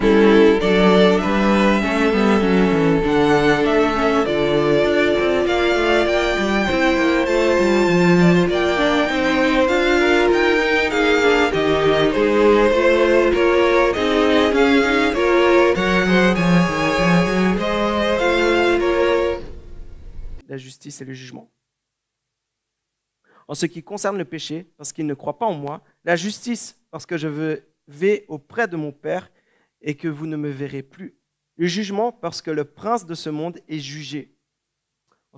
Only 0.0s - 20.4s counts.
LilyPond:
<<
  \new Staff \with { instrumentName = "violin" } { \time 4/4 \tempo 4 = 99 a'4 d''4 e''2~ | e''4 fis''4 e''4 d''4~ | d''4 f''4 g''2 | a''2 g''2 |
f''4 g''4 f''4 dis''4 | c''2 cis''4 dis''4 | f''4 cis''4 fis''4 gis''4~ | gis''4 dis''4 f''4 cis''4 | }
  \new Staff \with { instrumentName = "violin" } { \time 4/4 e'4 a'4 b'4 a'4~ | a'1~ | a'4 d''2 c''4~ | c''4. d''16 c''16 d''4 c''4~ |
c''8 ais'4. gis'4 g'4 | gis'4 c''4 ais'4 gis'4~ | gis'4 ais'4 cis''8 c''8 cis''4~ | cis''4 c''2 ais'4 | }
  \new Staff \with { instrumentName = "viola" } { \time 4/4 cis'4 d'2 cis'8 b8 | cis'4 d'4. cis'8 f'4~ | f'2. e'4 | f'2~ f'8 d'8 dis'4 |
f'4. dis'4 d'8 dis'4~ | dis'4 f'2 dis'4 | cis'8 dis'8 f'4 ais'8 gis'4.~ | gis'2 f'2 | }
  \new Staff \with { instrumentName = "cello" } { \time 4/4 g4 fis4 g4 a8 g8 | fis8 e8 d4 a4 d4 | d'8 c'8 ais8 a8 ais8 g8 c'8 ais8 | a8 g8 f4 ais4 c'4 |
d'4 dis'4 ais4 dis4 | gis4 a4 ais4 c'4 | cis'4 ais4 fis4 f8 dis8 | f8 fis8 gis4 a4 ais4 | }
>>